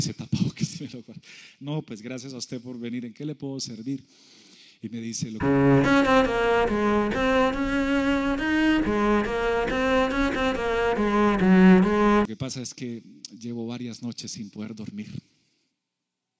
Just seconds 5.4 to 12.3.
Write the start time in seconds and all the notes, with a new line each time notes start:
5.41 C#3
5.84 C#4
6.05 C4
6.25 A#3
6.68 G#3
7.14 C4
7.53 C#4
8.38 D#4
8.85 G#3
9.24 A#3
9.70 C4
10.11 C#4
10.34 C4
10.55 A#3
10.96 G#3
11.40 F#3
11.83 G#3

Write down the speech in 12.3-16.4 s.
que pasa es que llevo varias noches sin poder dormir.